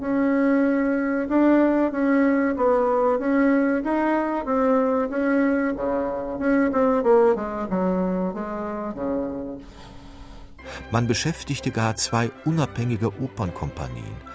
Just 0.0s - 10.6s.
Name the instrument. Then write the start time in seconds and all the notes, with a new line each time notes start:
bassoon
0.00 C#4
1.28 D4
1.91 C#4
2.56 B3
3.19 C#4
3.83 D#4
4.45 C4
5.09 C#4
5.76 C#3
6.38 C#4
6.72 C4
7.03 A#3
7.35 G#3
7.69 F#3
8.33 G#3
8.94 C#3